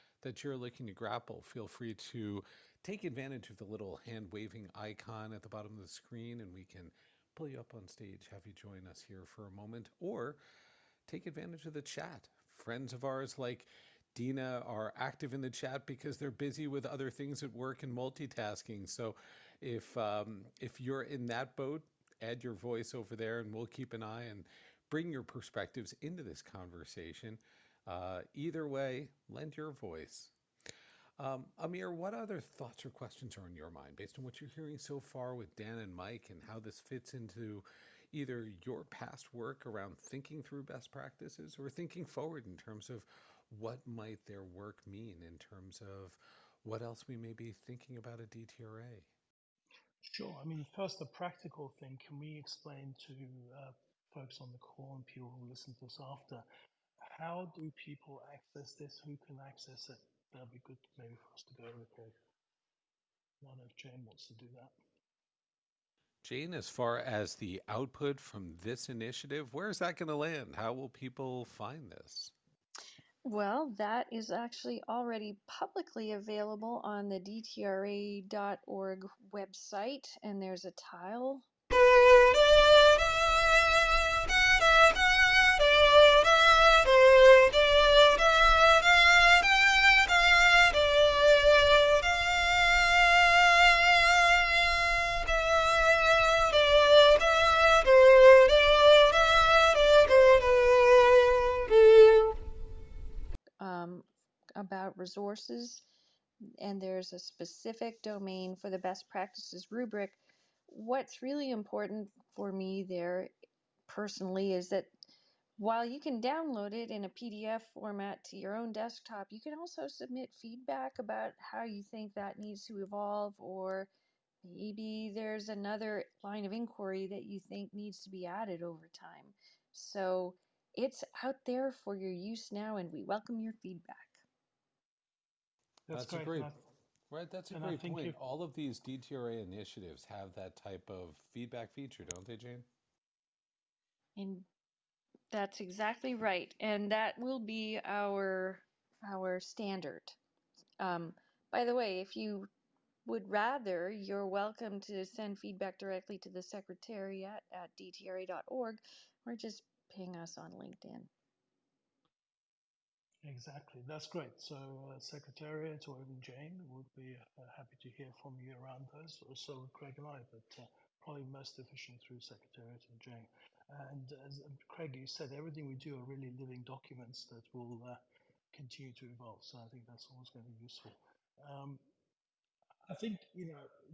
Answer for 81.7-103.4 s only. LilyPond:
\new Staff \with { instrumentName = "violin" } { \time 4/4 \tempo 4 = 93 b'4 d''4 e''2 | fis''8 e''8 fis''4 d''4 e''4 | c''4 d''4 e''4 f''4 | g''4 f''4 d''2 |
f''1~ | f''4 e''2 d''4 | e''4 c''4 d''4 e''4 | d''8 c''8 b'2 a'4 | }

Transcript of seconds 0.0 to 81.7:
that you're looking to grapple? Feel free to take advantage of the little hand waving icon at the bottom of the screen and we can pull you up on stage, have you join us here for a moment, or take advantage of the chat. Friends of ours like Dina are active in the chat because they're busy with other things at work and multitasking. So if um, if you're in that boat, add your voice over there, and we'll keep an eye and bring your perspectives into this conversation. Uh, either way, lend your voice. Um, Amir, what other thoughts or questions are on your mind based on what you're hearing so far with Dan and Mike and how this fits into either your past work around thinking through best practices or thinking forward in terms of what might their work mean in terms of what else we may be thinking about a DTRA? Sure. I mean, first, the practical thing. Can we explain to uh, folks on the call and people who listen to us after how do people access this? Who can access it? That'd be good maybe for us to go over. Okay. I don't know if Jane wants to do that. Jane, as far as the output from this initiative, where is that going to land? How will people find this? Well, that is actually already publicly available on the DTRA.org website, and there's a tile